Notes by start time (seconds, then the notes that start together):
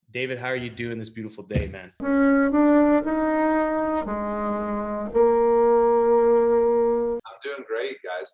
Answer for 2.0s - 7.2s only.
2.00 C#4
2.51 D4
3.03 D#4
4.05 G#3
5.13 A#3